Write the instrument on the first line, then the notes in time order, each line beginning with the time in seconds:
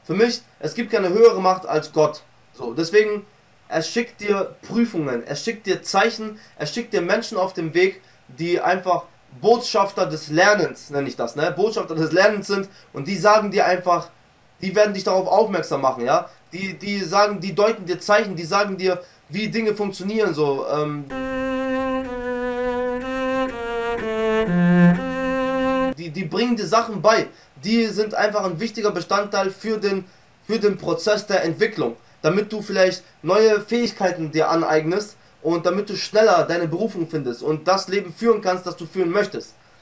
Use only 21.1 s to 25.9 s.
cello
21.10 C4
22.05 B3
23.01 C4
23.49 A#3
24.01 A3
24.47 F3
24.97 C4